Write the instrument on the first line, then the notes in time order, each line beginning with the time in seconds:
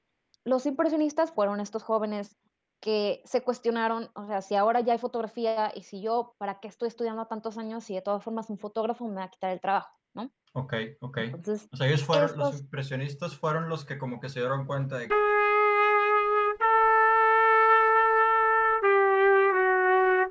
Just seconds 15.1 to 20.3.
trumpet
15.10 G#4
16.60 A4
18.82 G4
19.52 F#4